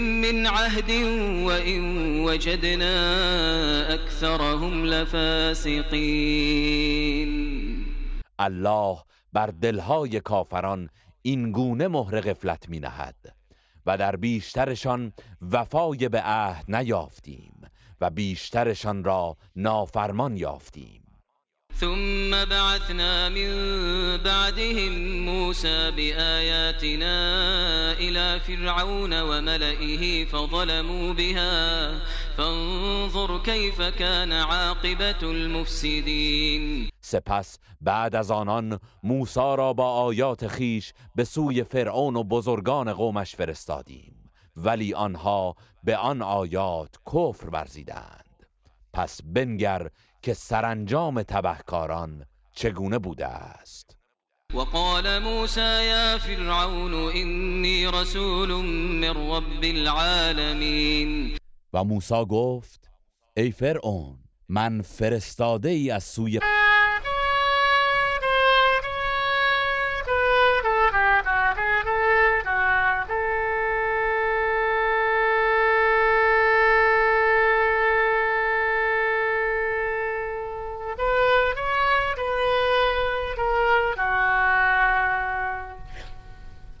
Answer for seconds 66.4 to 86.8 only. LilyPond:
\new Staff \with { instrumentName = "oboe" } { \time 4/4 \tempo 4 = 99 gis'4 cis''2 c''4 | cis''2 b'4 a'8 g'8 | fis'8 gis'8 a'4 fis'4 a'4~ | a'1~ |
a'1~ | a'1 | b'4 cis''4 b'2 | ais'4 fis'2. | }